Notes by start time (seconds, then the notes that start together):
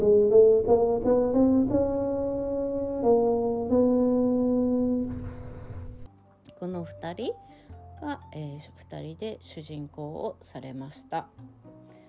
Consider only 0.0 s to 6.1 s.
0.00 G#3
0.30 A3
0.67 A#3
1.04 B3
1.33 C4
1.70 C#4
3.02 A#3
3.70 B3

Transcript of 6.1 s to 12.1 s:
この2人 が、えー、2人で主人公をされました。